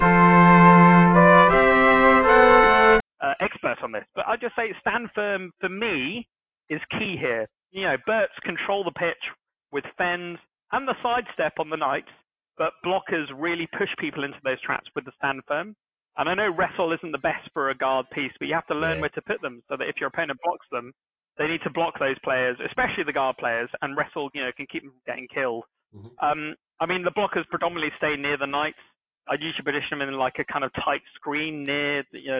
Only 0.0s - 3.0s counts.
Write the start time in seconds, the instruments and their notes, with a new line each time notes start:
0.00 cello F3, trombone F4, flute A4, trumpet C5
1.13 flute B4, trumpet D5
1.47 cello C4, trombone G4, flute C5, trumpet E5
2.23 cello B3, trombone A4, trumpet F#5
2.65 cello A3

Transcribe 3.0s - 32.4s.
uh, expert on this. But I just say stand firm for me is key here. You know, Berts control the pitch with fends and the sidestep on the knights, but blockers really push people into those traps with the stand firm. And I know wrestle isn't the best for a guard piece, but you have to learn Yeah. where to put them so that if your opponent blocks them, they need to block those players, especially the guard players, and wrestle, you know, can keep them from getting killed. Mhm. Um, I mean, the blockers predominantly stay near the knights. I'd usually position them in like a kind of tight screen near, the, you know,